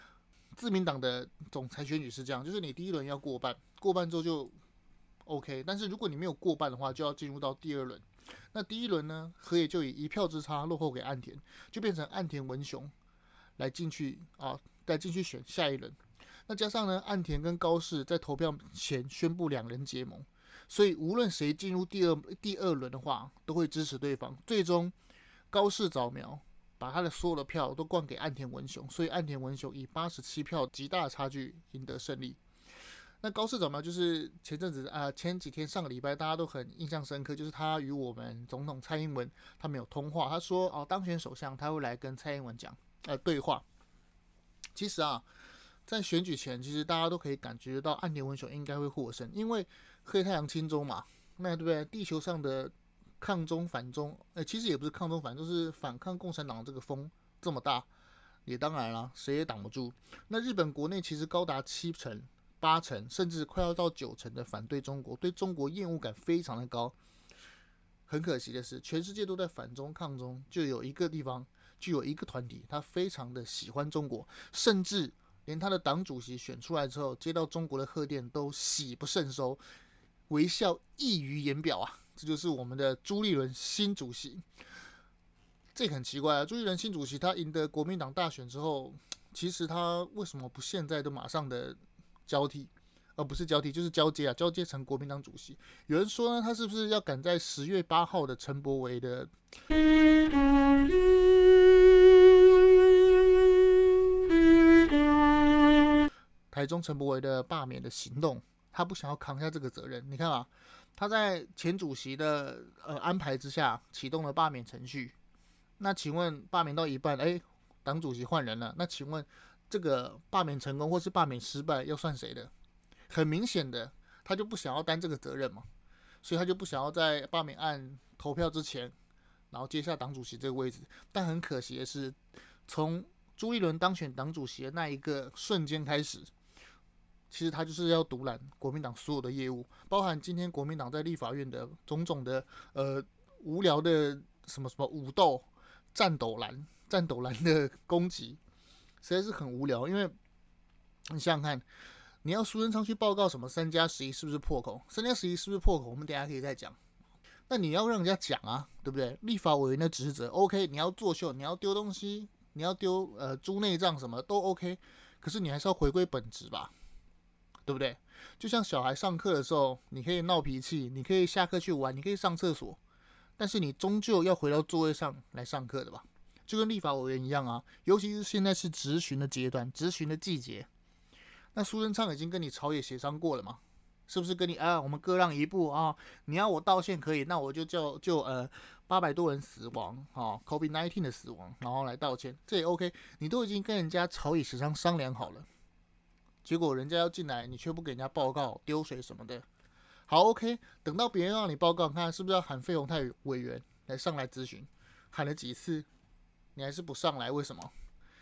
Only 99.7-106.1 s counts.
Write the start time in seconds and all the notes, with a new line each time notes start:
99.70 D#4
100.32 C#4
100.89 F#4
104.29 E4
104.90 D4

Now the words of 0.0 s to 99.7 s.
自民党的总裁选举是这样，就是你第一轮要过半，过半之后就 OK，但是如果你没有过半的话，就要进入到第二轮。那第一轮呢，河野就以一票之差落后给岸田，就变成岸田文雄来进去啊，再进去选下一轮。那加上呢，岸田跟高市在投票前宣布两人结盟，所以无论谁进入第二第二轮的话，都会支持对方。最终高市早苗把他的所有的票都灌给岸田文雄，所以岸田文雄以八十七票极大的差距赢得胜利。那高市长呢就是前阵子啊，前几天上个礼拜大家都很印象深刻，就是他与我们总统蔡英文他们有通话，他说哦，当选首相他会来跟蔡英文讲呃对话。其实啊，在选举前，其实大家都可以感觉到岸田文雄应该会获胜，因为黑太阳亲中嘛，那对不对？地球上的抗中反中，呃，其实也不是抗中反，就是反抗共产党这个风这么大，也当然了，谁也挡不住。那日本国内其实高达七成。八成甚至快要到九成的反对中国，对中国厌恶感非常的高。很可惜的是，全世界都在反中抗中，就有一个地方，就有一个团体，他非常的喜欢中国，甚至连他的党主席选出来之后，接到中国的贺电都喜不胜收，微笑溢于言表啊！这就是我们的朱立伦新主席。这很奇怪啊，朱立伦新主席他赢得国民党大选之后，其实他为什么不现在都马上的？交替，而不是交替，就是交接啊！交接成国民党主席。有人说呢，他是不是要赶在十月八号的陈伯维的